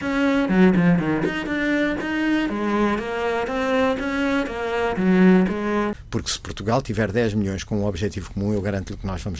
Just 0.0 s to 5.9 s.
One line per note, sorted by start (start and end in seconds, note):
0.01 0.48 C#4
0.48 0.73 F#3
0.76 0.98 F3
0.98 1.23 D#3
1.25 1.46 D#4
1.46 1.96 D4
2.00 2.49 D#4
2.49 2.98 G#3
2.98 3.47 A#3
3.47 3.96 C4
3.99 4.46 C#4
4.46 4.95 A#3
4.96 5.46 F#3
5.48 5.93 G#3